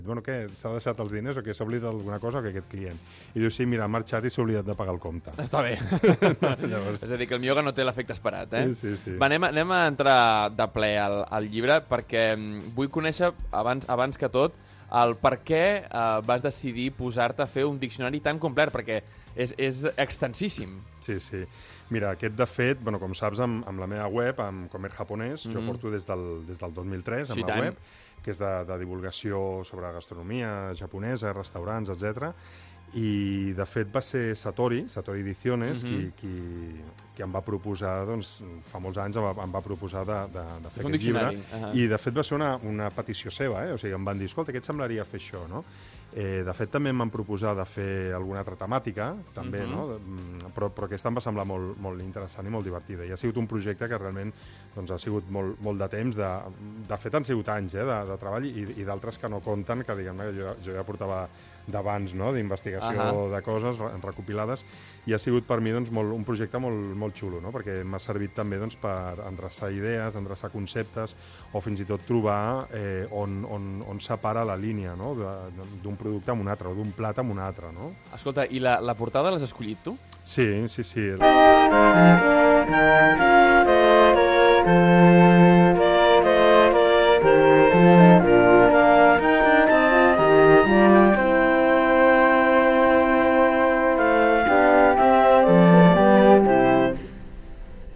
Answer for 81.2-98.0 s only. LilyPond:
<<
  \new Staff \with { instrumentName = "clarinet" } { \time 4/4 \tempo 4 = 122 dis''4 f''2 g''4 | f''4 dis''4 cis''4 c''4~ | c''4~ c''16 d''4 dis''4 d''8.~ | d''16 c''2 ais'4 f''8.~ |
f''16 g''4 a''4 ais''4. g''16~ | g''1~ | g''2 f''2 | e''4 d''2 c''4 | }
  \new Staff \with { instrumentName = "flute" } { \time 4/4 g'4 c''8 gis'8 ais'2~ | ais'4 c''4 ais'4 a'4~ | a'4~ a'16 ais'4 c''4 ais'8.~ | ais'4~ ais'16 a'4 f'4 ais'8.~ |
ais'4~ ais'16 dis''2 d''8.~ | d''16 c''2.~ c''8.~ | c''2. g'4~ | g'4 a'4 g'2 | }
  \new Staff \with { instrumentName = "horn" } { \time 4/4 dis'2 d'4 dis'4 | f'1~ | f'1~ | f'16 g'4 f'8 dis'8 d'4.~ d'16~ |
d'16 dis'4. f'8 g'4 f'8.~ | f'16 e'2.~ e'8.~ | e'2. d'4 | c'4. b16 a16 b4 e'4 | }
  \new Staff \with { instrumentName = "cello" } { \time 4/4 c'8 ais8 gis8 f8 ais4 dis4 | cis'4 a4 ais4 f4~ | f4~ f16 ais4 a4 ais8.~ | ais16 dis4 f4 ais,4 ais8.~ |
ais16 dis'8 d'8 c'4 dis4 g8.~ | g16 c'2.~ c'8.~ | c'2 a4 b4 | c'4 f4 g4 c4 | }
>>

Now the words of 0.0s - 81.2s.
bueno, què, s'ha deixat els diners o què, s'ha oblidat alguna cosa o què aquest client? I diu, sí, mira, ha marxat i s'ha oblidat de pagar el compte. Està bé. Llavors, És a dir, que el miyoga no té l'efecte esperat, eh? Sí, sí, sí. Va, anem, a- anem a entrar de ple al, al llibre perquè mm, vull conèixer, abans, abans que tot, el per què eh, vas decidir posar-te a fer un diccionari tan complet, perquè és, és extensíssim. Sí, sí. Mira, aquest, de fet, bueno, com saps, amb, amb la meva web, amb Comer Japonès, mm -hmm. jo Mhm. porto des del, des del 2003 amb Sí, la tant. web, que és de, de divulgació sobre gastronomia japonesa, restaurants, etc. I, de fet, va ser Satori, Satori Ediciones, Mhm. qui, qui, qui em va proposar, doncs, fa molts anys em va, em va proposar de, de, de fer aquest llibre. diccionari, ahà. I, de fet, va ser una, una petició seva, eh? O sigui, em van dir, escolta, què et semblaria fer això, no? Eh, de fet, també em van proposar de fer alguna altra temàtica, també, Mhm. no? Mm, Però, però aquesta em va semblar molt, molt interessant i molt divertida. I ha sigut un projecte que realment doncs, ha sigut molt, molt de temps. De, de fet, han sigut anys eh, de, de treball i, i d'altres que no compten, que diguem-ne jo, jo ja portava d'abans, no?, d'investigació Ahà. de coses re- recopilades, i ha sigut per mi doncs, molt, un projecte molt, molt xulo, no? perquè m'ha servit també doncs, per endreçar idees, endreçar conceptes, o fins i tot trobar eh, on, on, on separa la línia no? De- d'un producte amb un altre, o d'un plat amb un altre. No? Escolta, i la, la portada l'has escollit tu? Sí, sí, sí.